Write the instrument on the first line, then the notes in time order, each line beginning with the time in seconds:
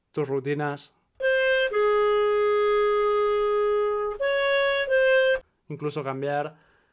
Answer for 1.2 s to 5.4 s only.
clarinet
1.20 C5
1.70 G#4
4.19 C#5
4.88 C5